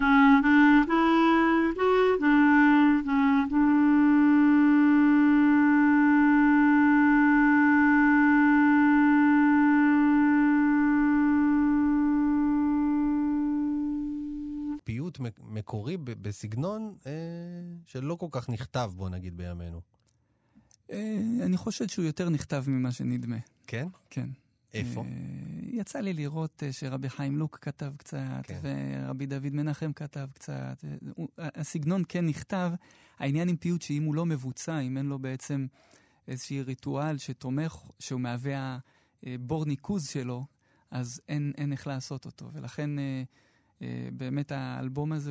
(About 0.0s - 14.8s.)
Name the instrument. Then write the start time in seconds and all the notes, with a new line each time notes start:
clarinet
0.00 C#4
0.42 D4
0.86 E4
1.75 F#4
2.18 D4
3.03 C#4
3.47 D4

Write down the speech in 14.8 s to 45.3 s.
פיוט מקורי בסגנון אה, שלא כל כך נכתב, בוא נגיד, בימינו. אה, אני חושב שהוא יותר נכתב ממה שנדמה. כן? כן. איפה? אה, יצא לי לראות אה, שרבי חיים לוק כתב קצת, כן. ורבי דוד מנחם כתב קצת. הסגנון כן נכתב, העניין עם פיוט שאם הוא לא מבוצע, אם אין לו בעצם איזשהי ריטואל שתומך, שהוא מהווה הבור ניקוז שלו, אז אין, אין איך לעשות אותו. ולכן באמת האלבום הזה